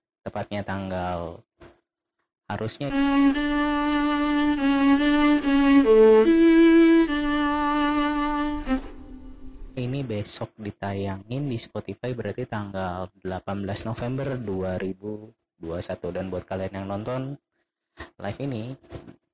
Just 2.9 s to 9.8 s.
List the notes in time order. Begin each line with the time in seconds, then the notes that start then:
2.90 C#4
3.34 D4
4.57 C#4
4.98 D4
5.43 C#4
5.84 A3
6.25 E4
7.07 D4
8.66 C4